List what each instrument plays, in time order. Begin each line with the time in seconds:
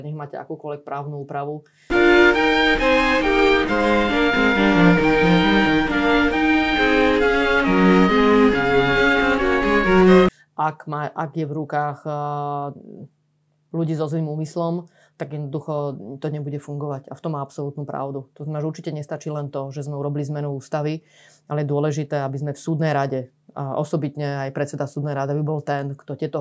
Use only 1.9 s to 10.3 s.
1.90 cello D4, viola F4, violin A#4, oboe F5
2.34 cello D#4, viola D#4, oboe G5
2.78 cello C4, violin C5, oboe G#5
3.20 cello A#3, violin G4, oboe G5
3.67 cello G#3, violin C5, oboe F5
4.09 cello A#3, viola D4, violin A#4
4.33 cello G#3, viola C4
4.55 cello G3, viola D4
4.75 cello F3
4.96 cello D#3, viola D#4
5.02 oboe G5
5.22 cello F3
5.42 cello G3
5.65 cello D#3
5.87 cello A#3, viola D4, oboe F5
6.30 cello D#4, viola D#4, oboe G5
6.75 cello C4, violin G#4
7.20 viola C#4, cello C#4, oboe F5
7.63 cello F#3, violin A#4, oboe D#5
8.08 cello G#3, viola C4, violin G#4
8.51 cello C#3, viola C#4, oboe F5
8.97 cello C#4
9.20 cello C4
9.37 cello A#3, violin F#4, oboe C#5
9.61 cello G#3, violin G#4
9.83 cello F#3, viola F#4, violin A#4
10.06 violin C5, oboe D#5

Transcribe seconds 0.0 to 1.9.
nech máte akúkoľvek právnu úpravu,